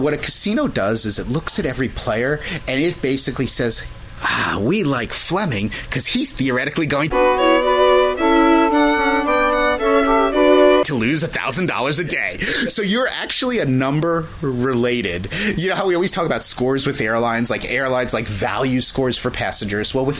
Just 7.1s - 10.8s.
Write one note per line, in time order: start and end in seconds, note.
7.10 8.17 B3
7.10 7.37 D4
7.10 7.61 F#4
7.10 7.38 B4
7.38 7.62 E4
7.38 7.61 C#5
7.61 8.16 F#4
7.61 8.18 B4
7.61 8.15 D5
8.16 8.70 C#4
8.16 8.70 E4
8.16 9.24 A4
8.16 8.70 E5
8.70 8.96 D4
8.70 9.77 D4
8.70 9.25 F#5
8.96 9.23 C#4
9.24 9.79 B3
9.24 9.78 D5
9.24 9.52 G5
9.52 9.79 F#5
9.77 10.33 C#4
9.77 10.04 A4
9.77 10.04 C#5
9.77 10.32 E5
10.04 10.33 G4
10.04 10.31 A4
10.32 10.83 D4
10.32 10.83 F#4
10.32 10.83 B4
10.32 10.83 D5